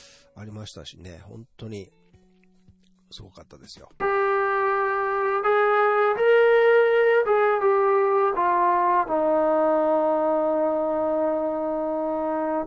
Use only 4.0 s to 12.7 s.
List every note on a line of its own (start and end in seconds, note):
4.00 5.43 G4
5.43 6.16 G#4
6.16 7.24 A#4
7.25 7.60 G#4
7.60 8.33 G4
8.35 9.07 F4
9.07 12.67 D#4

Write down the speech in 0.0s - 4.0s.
ありましたしね、本当にすごかったですよ。